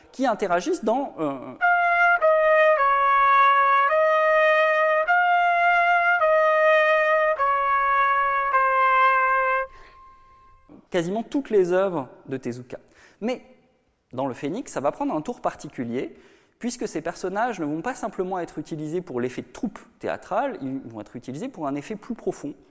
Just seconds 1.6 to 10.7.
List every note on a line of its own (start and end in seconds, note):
1.60 2.18 F5
2.21 2.77 D#5
2.77 3.89 C#5
3.89 5.04 D#5
5.07 6.19 F5
6.19 7.35 D#5
7.37 8.52 C#5
8.52 9.68 C5